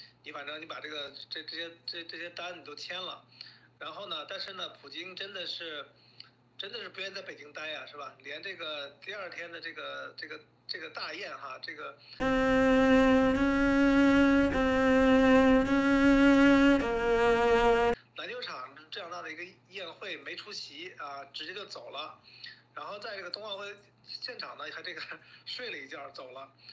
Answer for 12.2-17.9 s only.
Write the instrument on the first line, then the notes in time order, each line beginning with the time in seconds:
cello
12.20 C4
13.35 C#4
14.53 C4
15.66 C#4
16.80 A#3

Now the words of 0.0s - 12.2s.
你反正你把这个这这些这这些单你都签了。然后呢，但是呢，普京真的是真的是不愿意在北京待呀，是吧？连这个第二天的这个这个这个大宴哈，这个。